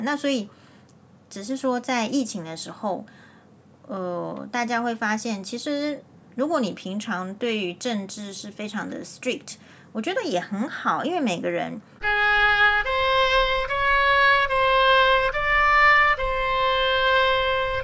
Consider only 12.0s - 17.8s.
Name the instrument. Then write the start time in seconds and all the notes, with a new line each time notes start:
oboe
12.02 G#4
12.84 C5
13.68 C#5
14.48 C5
15.33 D5
16.17 C5